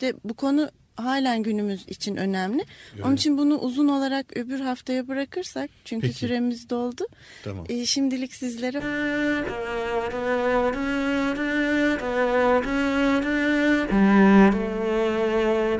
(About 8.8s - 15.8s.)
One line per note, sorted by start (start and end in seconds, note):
8.80 9.43 D4
9.48 10.11 A#3
10.11 10.73 B3
10.73 11.36 C#4
11.36 11.99 D4
11.99 12.62 B3
12.64 13.23 C#4
13.23 13.86 D4
13.90 14.52 G3
14.52 15.78 A3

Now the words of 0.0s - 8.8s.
de bu konu halen günümüz için önemli. Onun için bunu uzun olarak öbür haftaya bırakırsak çünkü Peki. süremiz doldu. Tamam. Ee, şimdilik sizlere